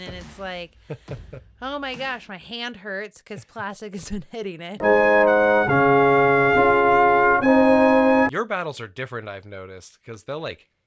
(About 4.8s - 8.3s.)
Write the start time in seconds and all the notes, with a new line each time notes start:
4.80 G#3 D#4 C5 G#5
5.26 F#5
5.65 C#3 C#4 G#4 F5
6.55 C#4 F4
7.41 C4 D#4 C5 G#5